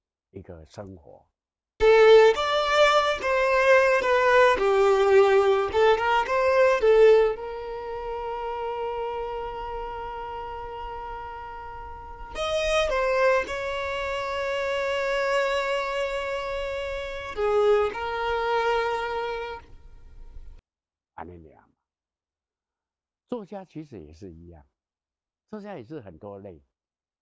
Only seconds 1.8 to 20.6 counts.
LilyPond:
\new Staff \with { instrumentName = "violin" } { \time 4/4 \tempo 4 = 108 a'4 d''4. c''4. | b'4 g'2 a'8 ais'8 | c''4 a'4 ais'2~ | ais'1~ |
ais'2. dis''4 | c''4 cis''2.~ | cis''1 | gis'4 ais'2. | }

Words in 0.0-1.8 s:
一个生活，